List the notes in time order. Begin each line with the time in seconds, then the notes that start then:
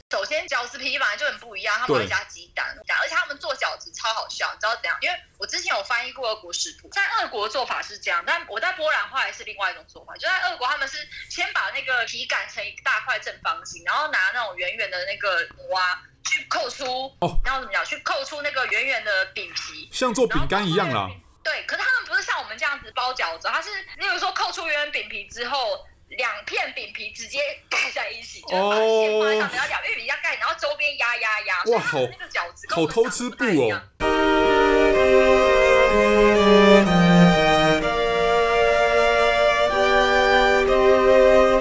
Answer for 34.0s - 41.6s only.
34.00 D#4 G4 A#4 D#5
34.47 D4
34.92 C4 C5
35.42 A#3
35.87 G#3 G#4
36.35 G3 D5
36.84 F3 A#4 D#5 G5
37.34 D#3
37.81 A#3 D5 F5
39.69 B3 G4 G5
40.67 C4 C5 D#5